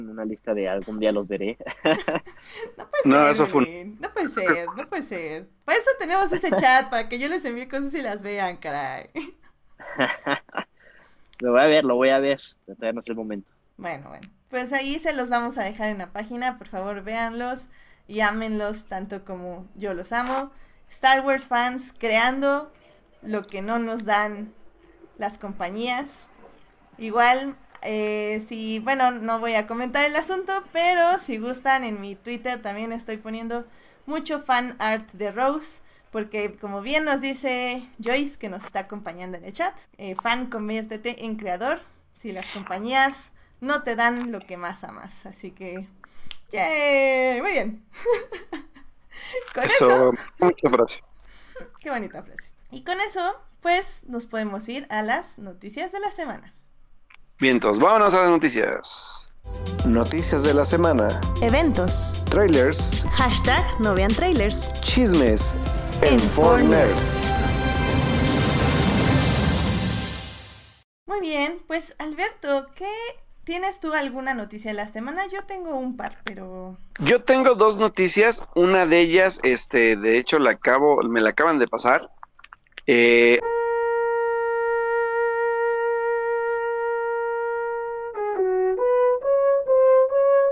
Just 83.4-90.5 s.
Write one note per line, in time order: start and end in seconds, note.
83.41 88.14 A#4
88.14 88.36 G#4
88.36 88.77 F#4
88.77 89.20 B4
89.21 89.64 C#5
89.66 90.09 C5
90.09 90.52 C#5